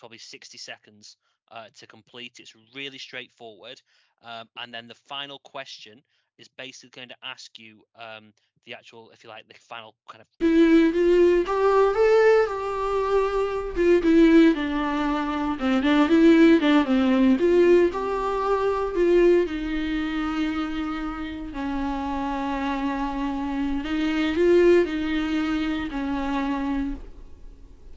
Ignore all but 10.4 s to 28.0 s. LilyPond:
\new Staff \with { instrumentName = "viola" } { \time 4/4 \tempo 4 = 116 e'4 f'4 g'4 a'4 | g'2~ g'8 f'8 e'4 | d'2 c'8 d'8 e'4 | d'8 c'4 f'4 g'4.~ |
g'8 f'4 dis'2~ dis'8~ | dis'4. cis'2~ cis'8~ | cis'2 dis'4 f'4 | dis'2 cis'2 | }